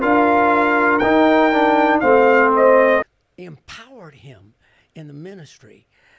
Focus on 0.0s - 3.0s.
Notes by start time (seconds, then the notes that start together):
0.00 D4 F4 A#4 F5
0.98 D#4 G5
1.52 D4
2.00 A3 C4 C5 F5
2.55 D#5